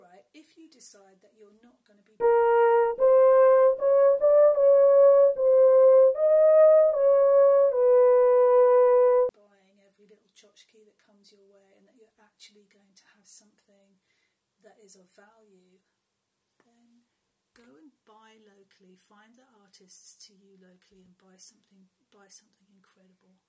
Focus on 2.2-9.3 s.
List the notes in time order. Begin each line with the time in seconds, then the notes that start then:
2.20 A#4
2.98 C5
3.78 C#5
4.20 D5
4.54 C#5
5.35 C5
6.14 D#5
6.93 C#5
7.72 B4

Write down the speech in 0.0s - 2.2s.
right, if you decide that you're not going to be